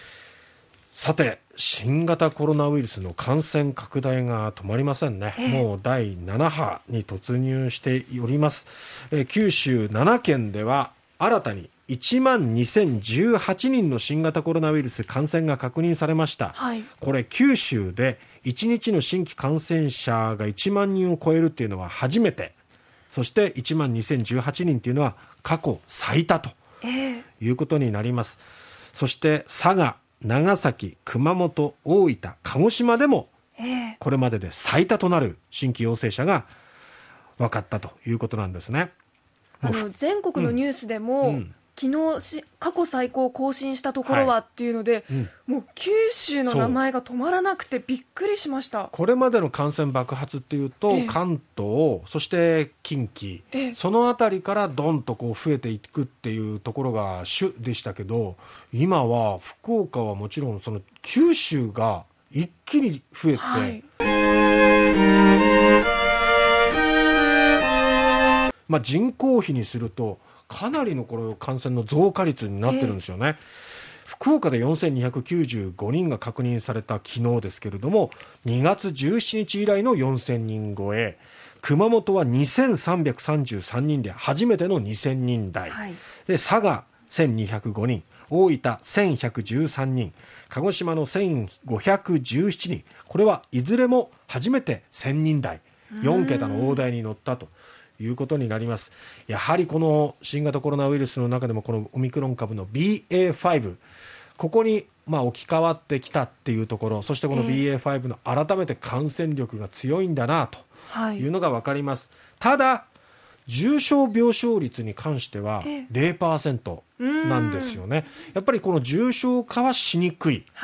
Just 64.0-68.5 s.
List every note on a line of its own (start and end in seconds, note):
64.00 64.93 G#3
64.00 65.82 D#4
64.00 64.94 C5
64.00 64.90 G#5
64.95 65.39 G3
64.95 65.38 A#4
64.95 65.81 A#5
65.38 65.82 G#3
65.38 65.82 C5
65.81 66.71 A#3
65.81 67.61 A#4
65.81 66.72 D5
65.81 66.70 F5
66.72 67.15 D#4
66.72 68.51 D#5
66.72 67.60 G5
67.15 67.60 D4
67.60 68.50 C4
67.60 68.51 C5
67.60 68.50 A5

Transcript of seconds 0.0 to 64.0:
さて、新型コロナウイルスの感染拡大が止まりませんね。もう第7波に突入しております。え九州7県では新たに1万2018人の新型コロナウイルス感染が確認されました、はい、これ九州で1日の新規感染者が1万人を超えるっていうのは初めて。そして1万2018人というのは過去最多と いうことになります、えー、そして佐賀長崎熊本大分鹿児島でもこれまでで最多となる新規陽性者が分かったということなんですね。あの全国のニュースでも、うんうん昨日し過去最高を更新したところはっていうので、はいうん、もう九州の名前が止まらなくてびっくりしました。これまでの感染爆発っていうと、え関東そして近畿、えその辺りからどんとこう増えていくっていうところが主でしたけど今は福岡はもちろんその九州が一気に増えて、はい、